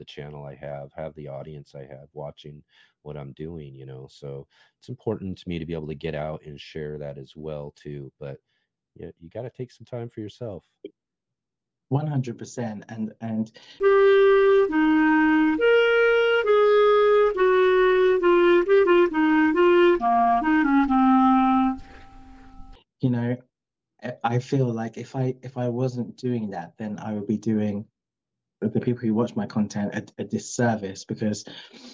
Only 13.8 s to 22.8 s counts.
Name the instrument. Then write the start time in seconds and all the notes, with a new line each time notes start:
clarinet
13.80 G4
14.68 D#4
15.57 A#4
16.44 G#4
17.35 F#4
18.20 F4
18.66 G4
18.85 F4
19.10 D#4
19.53 F4
19.98 A#3
20.41 D#4
20.63 C#4
20.87 C4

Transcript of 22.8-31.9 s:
you know I- feel like if I if I wasn't doing that then I would be doing the people who watch my content a, a disservice because